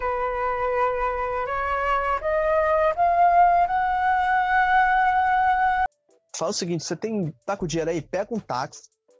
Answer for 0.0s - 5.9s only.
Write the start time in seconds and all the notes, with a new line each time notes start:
0.00 B4
1.46 C#5
2.21 D#5
2.95 F5
3.66 F#5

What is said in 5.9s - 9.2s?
Fala o seguinte, você tem, tá com dinheiro aí? Pega um táxi,